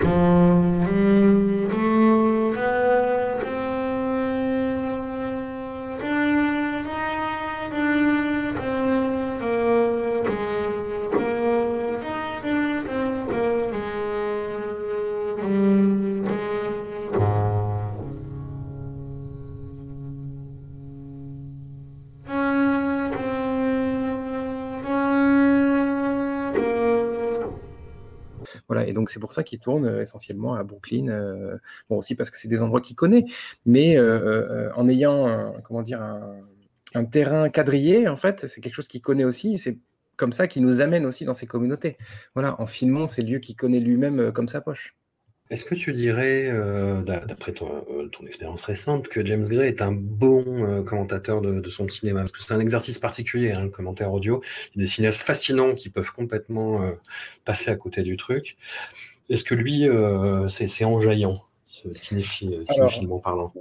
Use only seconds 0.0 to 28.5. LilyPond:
\new Staff \with { instrumentName = "double bass" } { \time 4/4 \tempo 4 = 70 f4 g4 a4 b4 | c'2. d'4 | dis'4 d'4 c'4 ais4 | gis4 ais4 dis'8 d'8 c'8 ais8 |
gis2 g4 gis4 | gis,4 cis2.~ | cis2 cis'4 c'4~ | c'4 cis'2 ais4 | }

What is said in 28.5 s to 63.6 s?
Voilà. Et donc c'est pour ça qu'il tourne euh, essentiellement à Brooklyn. bon aussi parce que c'est des endroits qu'il connaît, mais en ayant un, comment dire un, terrain quadrillé en fait, c'est quelque chose qu'il connaît aussi. Comme ça qui nous amène aussi dans ces communautés. Voilà, en filmant ces lieux qu'il connaît lui-même euh, comme sa poche. Est-ce que tu dirais, euh, d'après euh, ton, expérience récente, que James Gray est un bon commentateur de, son cinéma? Parce que c'est un exercice particulier, hein, le commentaire audio. Il y a des cinéastes fascinants qui peuvent complètement passer à côté du truc. Est-ce que lui, c'est enjaillant? Cinéphilement euh, parlant.